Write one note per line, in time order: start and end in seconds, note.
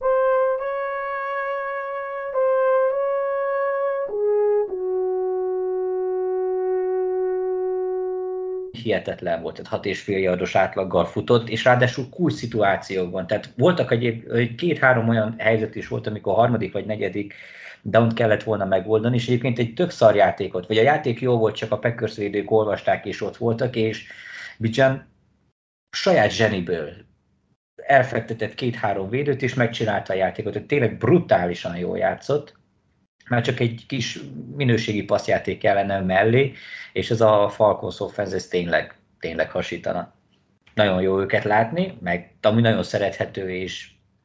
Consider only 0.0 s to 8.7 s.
0.01 0.59 C5
0.59 2.33 C#5
2.33 2.91 C5
2.91 4.07 C#5
4.09 4.67 G#4
4.68 8.74 F#4